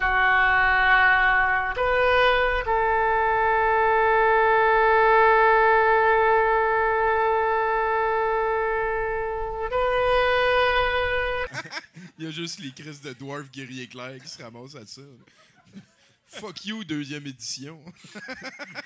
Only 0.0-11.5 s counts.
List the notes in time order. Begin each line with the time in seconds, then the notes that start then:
0.00 F#4
1.76 B4
2.66 A4
9.71 B4